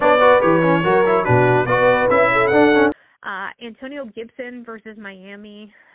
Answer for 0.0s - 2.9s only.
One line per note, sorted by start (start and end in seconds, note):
0.00 0.42 B3
0.00 0.18 D4
0.00 0.19 C#5
0.00 0.41 D5
0.19 0.40 F#4
0.19 0.82 B4
0.40 0.84 E3
0.40 0.61 G4
0.40 1.24 C#5
0.62 0.83 C#4
0.83 1.26 F#3
0.83 1.04 F#4
0.83 1.25 A#4
1.06 1.24 E4
1.24 1.65 B2
1.24 1.66 D4
1.24 1.67 F#4
1.24 1.66 B4
1.65 2.07 B3
1.65 2.09 F#4
1.65 2.31 B4
1.65 2.08 D5
2.09 2.51 C#4
2.09 2.51 E4
2.09 2.47 E5
2.32 2.92 A4
2.47 2.92 D4
2.47 2.73 D4
2.47 2.89 F#5
2.74 2.92 C#4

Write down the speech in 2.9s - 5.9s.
Uh, Antonio Gibson versus Miami,